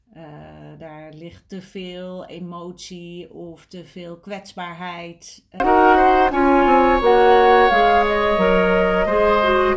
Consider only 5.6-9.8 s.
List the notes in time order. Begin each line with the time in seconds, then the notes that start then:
5.60 D#4 F#4 A#4 F#5
5.96 C5
6.31 C#4 F4 C#5 G#5
6.65 C4
7.01 A#3 F#4 F#5
7.69 G#3 G#4 F5
8.06 D#5
8.37 F#3 A#4
9.05 G#3 G#4 C5
9.42 F#4